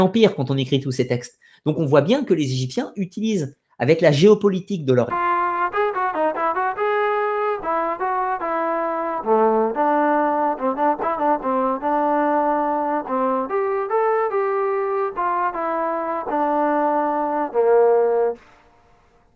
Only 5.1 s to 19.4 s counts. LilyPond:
\new Staff \with { instrumentName = "trombone" } { \time 4/4 \tempo 4 = 145 f'4. gis'8 fis'8 dis'8 e'8 fis'8 | gis'2 e'4 fis'4 | e'2 a4~ a16 d'8.~ | d'4~ d'16 c'8 d'8 e'8 d'8 c'8.~ |
c'16 d'2. c'8.~ | c'16 g'4 a'4 g'4.~ g'16~ | g'16 f'4 e'4.~ e'16 d'4~ | d'2 ais2 | }